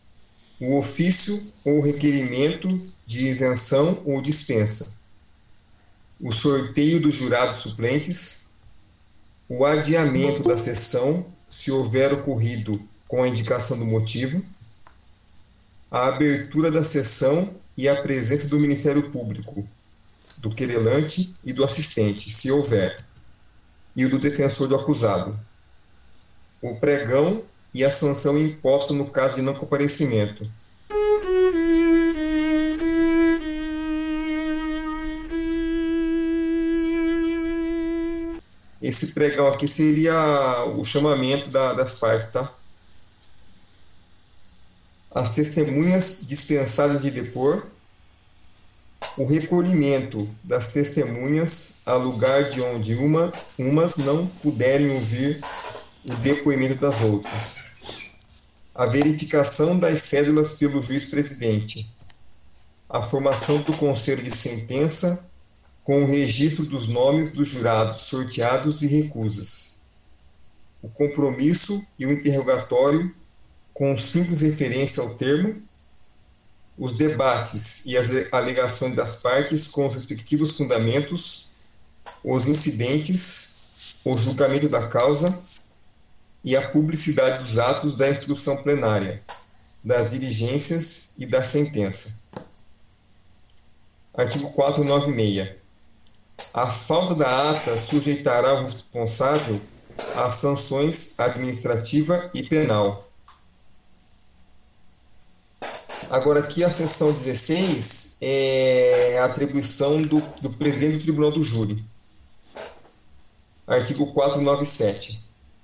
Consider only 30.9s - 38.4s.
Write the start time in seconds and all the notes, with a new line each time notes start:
30.90 G#4
31.23 F#4
31.52 E4
32.14 D#4
32.79 E4
33.39 D#4
35.29 E4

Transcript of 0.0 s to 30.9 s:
o ofício ou requerimento de isenção ou dispensa, o sorteio dos jurados suplentes, o adiamento da sessão se houver ocorrido com a indicação do motivo, a abertura da sessão e a presença do Ministério Público, do querelante e do assistente, se houver, e o do defensor do acusado, o pregão e a sanção imposta no caso de não comparecimento.